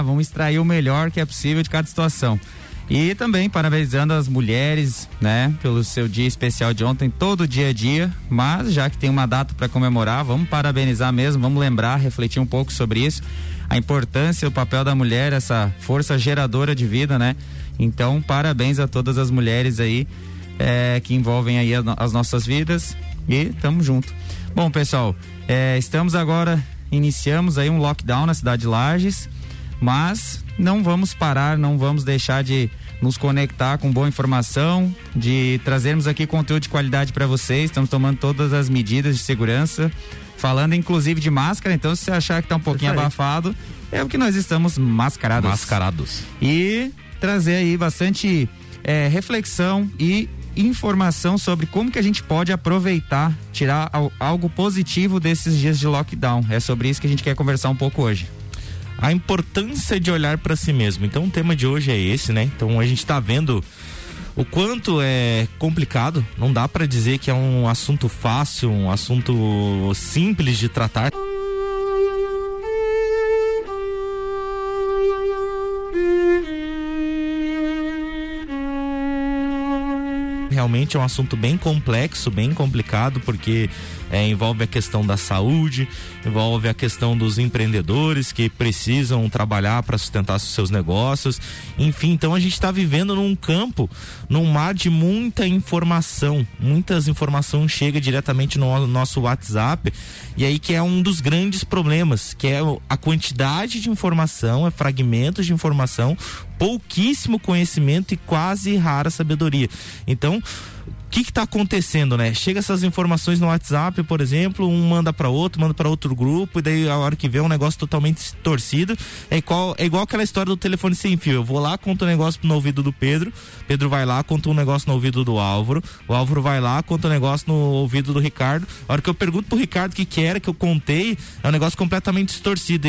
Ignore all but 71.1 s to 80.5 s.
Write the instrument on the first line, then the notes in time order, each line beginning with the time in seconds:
viola
71.12 G4
72.63 A4
73.67 G4
75.93 F4
76.43 D#4
78.47 C#4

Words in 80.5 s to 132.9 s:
Realmente é um assunto bem complexo, bem complicado, porque é, envolve a questão da saúde, envolve a questão dos empreendedores que precisam trabalhar para sustentar seus negócios. Enfim, então a gente está vivendo num campo, num mar de muita informação. Muitas informações chegam diretamente no nosso WhatsApp. E aí que é um dos grandes problemas, que é a quantidade de informação, é fragmentos de informação, pouquíssimo conhecimento e quase rara sabedoria. Então, que está acontecendo, né? Chega essas informações no WhatsApp, por exemplo, um manda para outro, manda para outro grupo, e daí a hora que vê é um negócio totalmente torcido. É igual, é igual aquela história do telefone sem fio. Eu vou lá, conto um negócio no ouvido do Pedro, Pedro vai lá, conta um negócio no ouvido do Álvaro, o Álvaro vai lá, conta um negócio no ouvido do Ricardo. A hora que eu pergunto pro Ricardo o que, que era, que eu contei, é um negócio completamente distorcido.